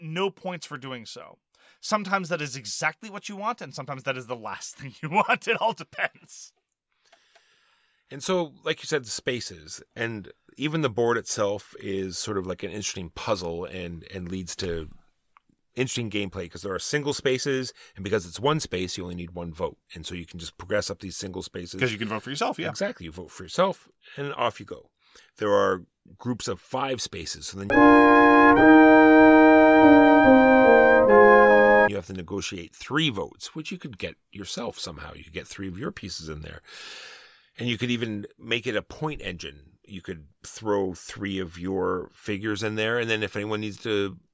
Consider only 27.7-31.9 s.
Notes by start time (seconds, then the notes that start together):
27.70 D4 F4 A#4 G#5
28.55 D#4 G5
29.82 D4
30.24 C4 C5
30.64 A#3
31.05 G#3 F4 G#5
31.48 D#4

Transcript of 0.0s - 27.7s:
no points for doing so. Sometimes that is exactly what you want, and sometimes that is the last thing you want. It all depends. And so, like you said, the spaces and even the board itself is sort of like an interesting puzzle and, and leads to interesting gameplay because there are single spaces, and because it's one space, you only need one vote, and so you can just progress up these single spaces. Because you can vote for yourself, yeah. Exactly. You vote for yourself and off you go. There are groups of five spaces. So then